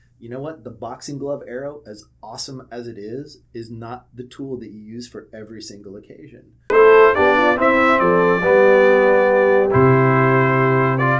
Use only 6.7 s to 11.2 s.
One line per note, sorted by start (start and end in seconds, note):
6.70 7.13 A3
6.70 7.15 E4
6.70 7.15 A4
6.70 7.15 C5
7.15 7.58 B3
7.15 7.56 D4
7.15 7.36 G4
7.15 7.57 D5
7.37 7.56 F4
7.56 8.41 C4
7.56 8.00 C4
7.56 7.99 E4
7.56 7.99 E5
7.99 8.41 F3
7.99 8.42 A4
7.99 9.69 D5
8.41 9.69 G3
8.41 9.70 B3
8.41 11.19 G4
9.71 11.19 C3
9.71 10.98 E4
9.71 10.97 C5
10.97 11.19 F4
10.97 11.19 D5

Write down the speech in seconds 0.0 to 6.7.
you know what? The boxing glove arrow, as awesome as it is, is not the tool that you use for every single occasion.